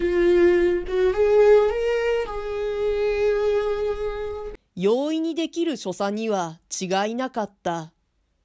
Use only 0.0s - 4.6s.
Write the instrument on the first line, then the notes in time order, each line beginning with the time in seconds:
viola
0.00 F4
0.87 F#4
1.13 G#4
1.70 A#4
2.25 G#4